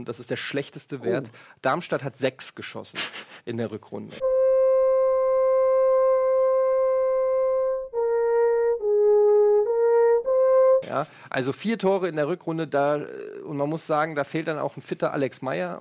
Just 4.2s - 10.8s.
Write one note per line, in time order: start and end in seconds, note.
4.20 7.93 C5
7.93 8.79 A#4
8.80 9.65 G#4
9.65 10.23 A#4
10.24 10.82 C5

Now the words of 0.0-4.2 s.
Das ist der schlechteste Wert. Darmstadt hat sechs geschossen in der Rückrunde.